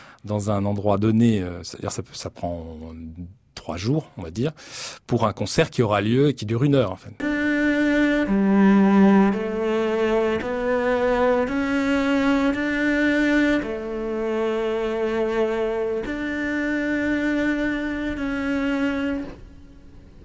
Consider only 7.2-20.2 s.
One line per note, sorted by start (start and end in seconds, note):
7.20 8.27 D4
8.27 9.33 G3
9.33 10.40 A3
10.41 11.47 B3
11.47 12.54 C#4
12.54 13.61 D4
13.62 16.03 A3
16.05 18.17 D4
18.17 19.24 C#4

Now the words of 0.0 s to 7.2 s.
dans un endroit donné. Euh, c'est-à-dire, ça, ça prend trois jours, on va dire, pour un concert qui aura lieu et qui dure une heure, en fait.